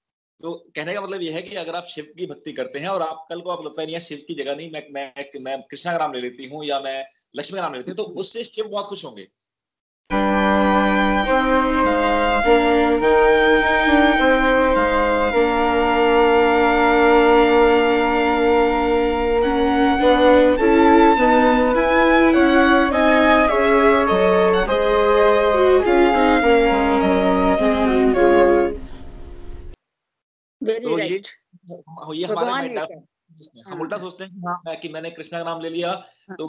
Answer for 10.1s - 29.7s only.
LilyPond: <<
  \new Staff \with { instrumentName = "violin" } { \time 4/4 \tempo 4 = 103 g''2. f''4~ | f''4 g''2. | f''1~ | f''1 |
fis''2 a''2 | gis''4 fis''4 gis''4 e''4 | dis''8. fis''16 dis''2 f''4~ | f''4 dis''2 cis''4 | }
  \new Staff \with { instrumentName = "flute" } { \time 4/4 b'2 c''2 | ais'2. c''4~ | c''4 ais'2.~ | ais'1~ |
ais'4 b'4 a'4 b'4~ | b'4 cis''4 dis''4 cis''4~ | cis''4 c''2 gis'4 | ais'2 gis'8 fis'8 f'4 | }
  \new Staff \with { instrumentName = "viola" } { \time 4/4 d'2 dis'2 | d'4 dis'2.~ | dis'4 d'2.~ | d'1 |
cis'4 d'4 e'4 b4 | e'2 dis'4 gis'4 | a'4 gis'4. fis'8 f'8 dis'8 | cis'2 c'4 gis4 | }
  \new Staff \with { instrumentName = "bassoon" } { \time 4/4 g2 c'4 gis4 | ais4 dis4 dis'8 d'8 c'4 | gis4 ais2.~ | ais1~ |
ais4 b4 cis'4 dis'4 | e'4 cis'4 c'4 cis'4 | fis4 gis2 cis'8 c'8 | ais8 gis8 fis4 gis4 cis4 | }
>>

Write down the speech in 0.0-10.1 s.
तो कहने का मतलब यह है कि अगर आप शिव की भक्ति करते हैं और आप कल को आप लगता है नहीं शिव की जगह नहीं मैं मैं मैं कृष्णा का नाम ले लेती हूँ या मैं लक्ष्मी का नाम ले लेती हूँ तो उससे शिव बहुत खुश होंगे।